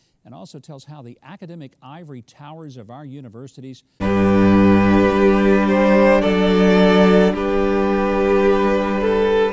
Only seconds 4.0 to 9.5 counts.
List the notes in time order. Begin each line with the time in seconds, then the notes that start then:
4.00 G2 D4 G4 B4
5.11 G3
5.67 C5
6.21 F#3 A4 D5
7.32 G3 G4 B4
9.00 A4